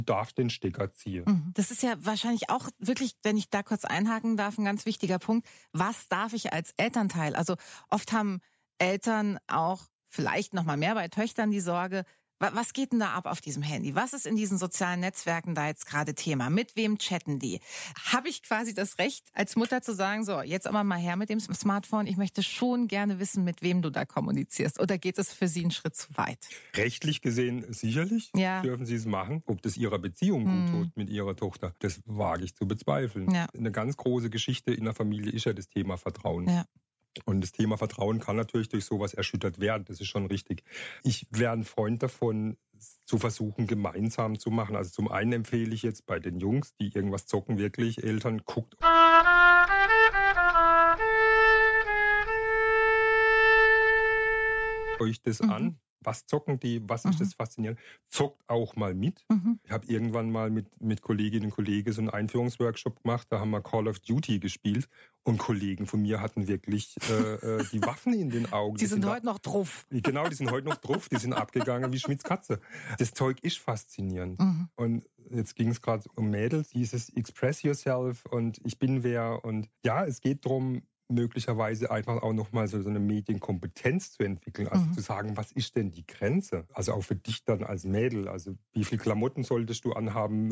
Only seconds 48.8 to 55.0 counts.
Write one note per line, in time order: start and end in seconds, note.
48.82 49.23 E4
49.23 49.67 F4
49.68 49.88 G4
49.88 50.09 A4
50.12 50.34 G4
50.35 50.52 F4
50.52 50.96 E4
50.98 51.85 A4
51.85 52.25 G#4
52.25 54.97 A4